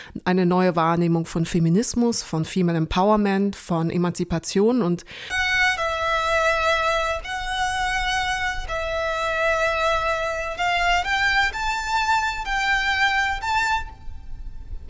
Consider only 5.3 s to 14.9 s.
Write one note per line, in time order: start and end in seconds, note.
5.30 5.77 F#5
5.77 7.20 E5
7.24 8.67 F#5
8.68 10.57 E5
10.57 11.04 F5
11.04 11.52 G5
11.53 12.45 A5
12.45 13.40 G5
13.41 13.89 A5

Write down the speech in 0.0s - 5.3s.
eine neue Wahrnehmung von Feminismus, von Female Empowerment, von Emanzipation und